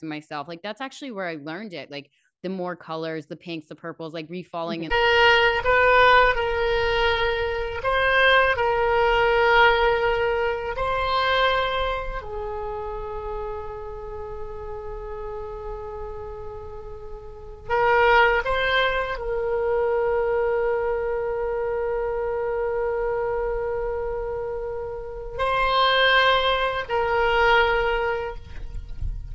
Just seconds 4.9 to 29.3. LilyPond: \new Staff \with { instrumentName = "oboe" } { \time 4/4 \tempo 4 = 82 ais'4 b'4 ais'2 | c''4 ais'2. | c''2 gis'2~ | gis'1~ |
gis'4. ais'4 c''4 ais'8~ | ais'1~ | ais'1 | c''2 ais'2 | }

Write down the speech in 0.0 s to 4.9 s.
of myself. Like that's actually where I learned it. Like the more colors, the pinks, the purples, like refalling mm-hmm.